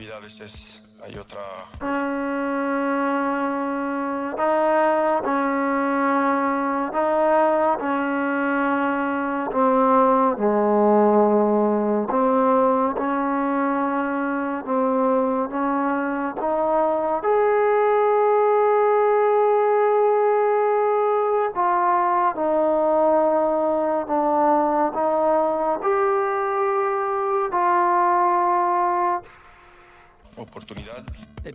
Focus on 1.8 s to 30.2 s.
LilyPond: \new Staff \with { instrumentName = "trombone" } { \time 4/4 \tempo 4 = 70 cis'2. dis'4 | cis'2 dis'4 cis'4~ | cis'4 c'4 gis2 | c'4 cis'2 c'4 |
cis'4 dis'4 gis'2~ | gis'2. f'4 | dis'2 d'4 dis'4 | g'2 f'2 | }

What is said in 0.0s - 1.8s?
vida a veces hay otra